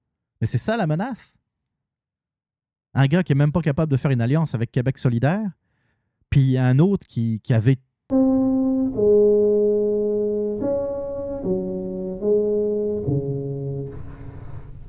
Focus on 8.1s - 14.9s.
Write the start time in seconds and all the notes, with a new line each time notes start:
8.10 C4
8.95 G#3
10.61 C#4
11.44 F#3
12.20 G#3
13.07 C#3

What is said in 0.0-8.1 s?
Mais c'est ça la menace. Un gars qui est même pas capable de faire une alliance avec Québec solidaire, puis un autre qui, avait